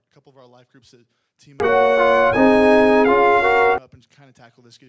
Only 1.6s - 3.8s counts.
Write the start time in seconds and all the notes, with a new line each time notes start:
1.60 A#3 F#4 C#5 F#5
1.98 F4
2.32 C4 D#4 G#4 G#5
3.04 C#4 F4 F5
3.41 F#4 A#4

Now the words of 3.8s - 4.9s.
up and kind of tackle this, get